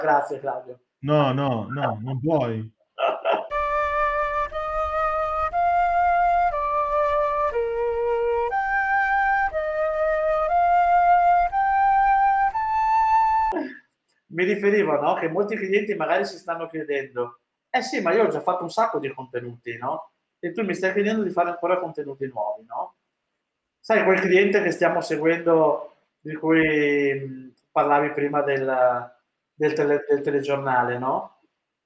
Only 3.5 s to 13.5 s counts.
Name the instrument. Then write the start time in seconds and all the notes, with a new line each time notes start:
flute
3.50 D5
4.50 D#5
5.51 F5
6.51 D5
7.51 A#4
8.50 G5
9.50 D#5
10.48 F5
11.50 G5
12.52 A5